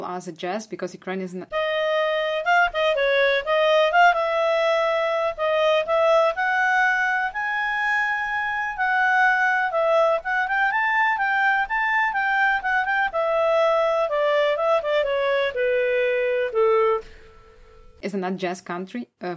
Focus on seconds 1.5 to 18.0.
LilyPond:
\new Staff \with { instrumentName = "clarinet" } { \time 4/4 \tempo 4 = 124 dis''2 f''8 dis''8 cis''4 | dis''4 f''8 e''2~ e''8 | dis''4 e''4 fis''2 | gis''2. fis''4~ |
fis''4 e''4 fis''8 g''8 a''4 | g''4 a''4 g''4 fis''8 g''8 | e''2 d''4 e''8 d''8 | cis''4 b'2 a'4 | }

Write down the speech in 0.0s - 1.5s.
us a jazz because Ukraine is not,